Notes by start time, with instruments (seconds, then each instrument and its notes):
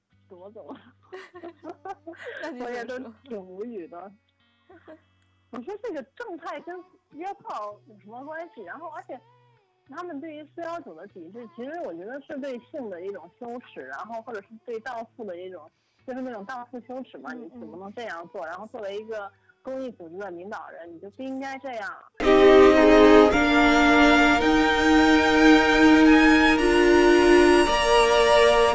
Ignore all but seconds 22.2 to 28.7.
22.20 cello C4, viola D#4, violin G4 D#5
22.75 violin D#4, viola G#4
23.31 cello A#3, viola D4, violin A#4 F5
24.39 viola D#4, cello D#4, violin G5
26.05 violin G#5
26.57 cello D4, viola F4, violin A#5
27.65 cello A#3, viola A#4, violin D5